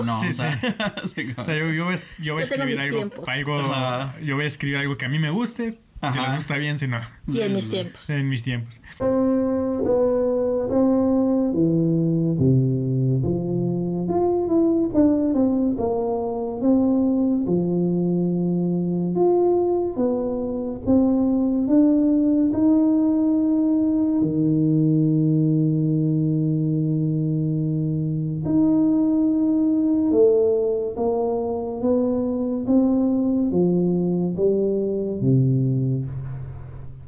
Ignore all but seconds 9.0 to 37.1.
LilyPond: \new Staff \with { instrumentName = "tuba" } { \time 4/4 \tempo 4 = 71 c'4 b4 c'4 e4 | c4 f4 f'8 e'8 d'8 c'8 | ais4 c'4 f2 | f'4 b4 c'4 d'4 |
dis'2 dis2~ | dis2. dis'4~ | dis'4 a4 ais4 b4 | c'4 f4 g4 c4 | }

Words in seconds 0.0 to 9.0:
no. Sí, o sea, O yo, yo voy, a- yo voy a escribir algo, tiempos. algo Ajá. yo voy a escribir algo que a mí me guste, si Ajá. les gusta bien, si no. Y en mis tiempos. En mis tiempos.